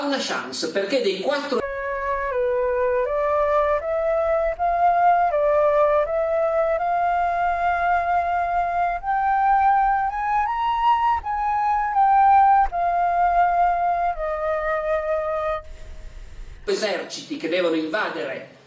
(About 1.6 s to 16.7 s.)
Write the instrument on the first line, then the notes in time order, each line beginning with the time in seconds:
flute
1.60 C#5
2.31 B4
3.05 D5
3.80 E5
4.57 F5
5.31 D5
6.05 E5
6.78 F5
9.01 G5
10.09 G#5
10.46 A#5
11.23 G#5
11.93 G5
12.71 F5
14.15 D#5